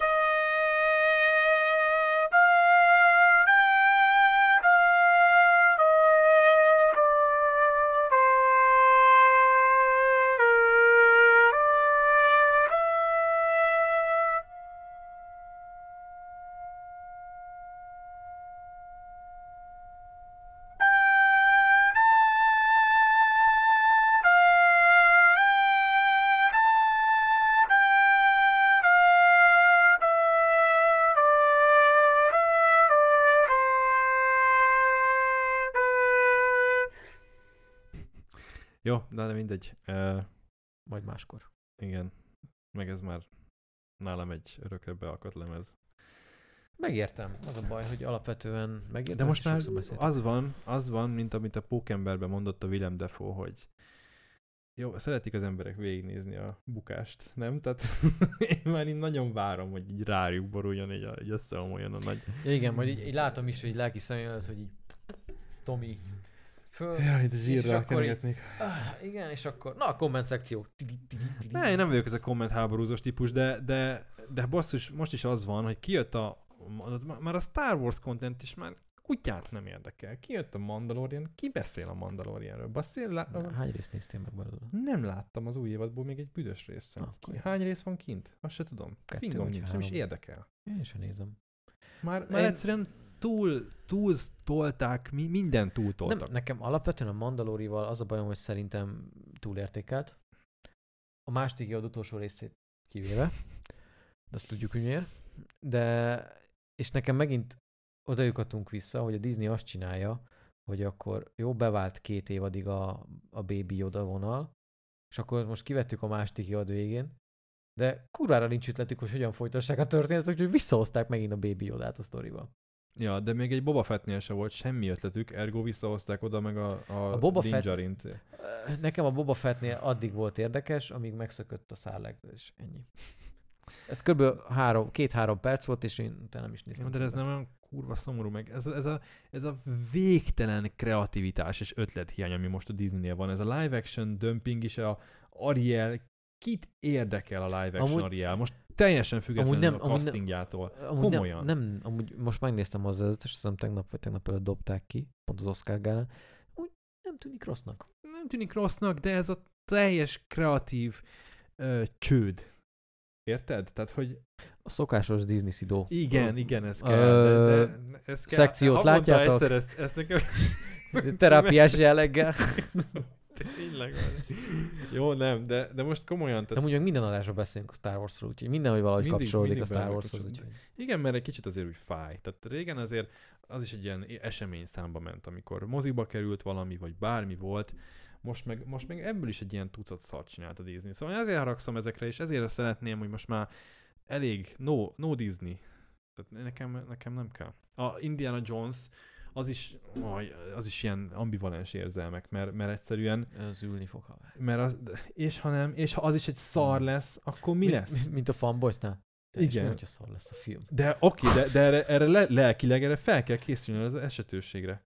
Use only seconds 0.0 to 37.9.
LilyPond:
\new Staff \with { instrumentName = "trumpet" } { \time 4/4 \tempo 4 = 52 dis''2 f''4 g''4 | f''4 dis''4 d''4 c''4~ | c''4 ais'4 d''4 e''4~ | e''8 f''2.~ f''8~ |
f''2 g''4 a''4~ | a''4 f''4 g''4 a''4 | g''4 f''4 e''4 d''4 | e''8 d''8 c''2 b'4 | }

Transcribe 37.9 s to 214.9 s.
Jó, de mindegy. Uh, Majd máskor. igen, meg ez már nálam egy örökre beakadt lemez. Megértem. Az a baj, hogy alapvetően megértem. De most már az van, az van, mint amit a Pókemberben mondott a Willem Dafoe, hogy jó, szeretik az emberek végignézni a bukást, nem? Tehát én már így nagyon várom, hogy így rájuk boruljon, így, így összeomoljon a nagy... Ja, igen, majd így, így látom is, hogy lelki személy előtt, hogy így Tomi föl. Jaj, de és zsírra akkor így- kenegetnék. Ah, igen, és akkor, na a komment szekció. Ne, én nem vagyok ez a komment háborúzós típus, de, de, de basszus, most is az van, hogy kijött a, már a Star Wars content is már kutyát nem érdekel. Kijött a Mandalorian, ki beszél a Mandalorianről? Beszél, lá... Hány részt néztél meg belőle? Nem láttam az új évadból még egy büdös részt. Ah, Ki- Hány rész van kint? Azt se tudom. Kettő Fingom nincs, nem is érdekel. Én sem nézem. Már, már Én- egyszerűen túl, túl tolták, mi, minden túl Nem, toltak. nekem alapvetően a Mandalorival az a bajom, hogy szerintem túlértékelt. A második évad utolsó részét kivéve. De azt tudjuk, hogy miért. De, és nekem megint oda lyukadtunk vissza, hogy a Disney azt csinálja, hogy akkor jó, bevált két évadig a, a Baby Yoda vonal, és akkor most kivettük a második évad végén, de kurvára nincs ötletük, hogy hogyan folytassák a történetet, úgyhogy visszahozták megint a Baby Yodát a sztoriba. Ja, de még egy Boba Fettnél se volt semmi ötletük, ergo visszahozták oda meg a, a, A Boba Fett-. Nekem a Boba Fettnél addig volt érdekes, amíg megszökött a szálleg, és ennyi. Ez kb. három, két-három perc volt, és én utána nem is néztem. De ez nem olyan kurva szomorú meg. Ez, ez, a, ez a végtelen kreativitás és ötlethiány, ami most a Disneynél van. Ez a live action dumping is, a Ariel, kit érdekel a live action Amúgy- Ariel? Most teljesen függetlenül nem- a amúgy nem- castingjától. Amúgy komolyan. Nem, nem, amúgy most megnéztem az előtt, és azt hiszem tegnap vagy tegnap előtt dobták ki, pont az Oscar gálán. Úgy nem tűnik rossznak. Nem tűnik rossznak, de ez a teljes kreatív ö, csőd. Érted? Tehát, hogy A szokásos Disney szidó. igen, Ö, igen, ez kell. De, de ez kell. szekciót Havonta látjátok? egyszer ezt, ezt nekem... Terápiás jelleggel. Tényleg. Jó, nem, de, de most komolyan. De Tehát, amúgy meg minden adásról beszélünk a Star Warsról, úgyhogy mindenhogy valahogy Mindig- kapcsolódik mindig a Star Warshoz. Úgyhogy. igen, mert egy kicsit azért úgy fáj. Tehát régen azért az is egy ilyen esemény számba ment, amikor moziba került valami, vagy bármi volt. Most meg, most meg ebből is egy ilyen tucat szart csinált a Disney. Szóval én ezért haragszom ezekre, és ezért szeretném, hogy most már elég, no, no Disney. Tehát nekem, nekem nem kell. A Indiana Jones az is, az is ilyen ambivalens érzelmek, mert, mert egyszerűen, Az ülni fog haver. mert az, és ha nem, és ha az is egy szar lesz, akkor mi Mint- lesz? Mint, mint a fanboysnál. De Igen. Mi, hogyha szar lesz a film. De oké, de, de erre, erre le, lelkileg erre fel kell készülni az esetőséggel.